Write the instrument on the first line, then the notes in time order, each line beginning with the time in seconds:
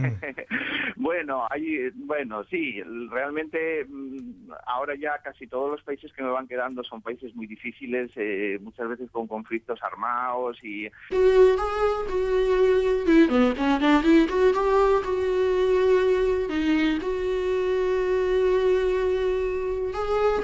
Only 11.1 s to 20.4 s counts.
viola
11.11 F#4
11.57 G#4
12.09 F#4
13.06 E4
13.28 B3
13.57 C#4
13.80 D4
14.02 E4
14.28 F#4
14.53 G4
15.03 F#4
16.49 D#4
17.01 F#4
19.93 G#4